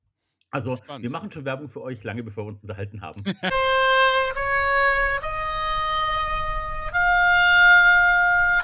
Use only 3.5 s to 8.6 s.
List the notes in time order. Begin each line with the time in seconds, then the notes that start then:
3.50 C5
4.35 C#5
5.21 D#5
6.92 F5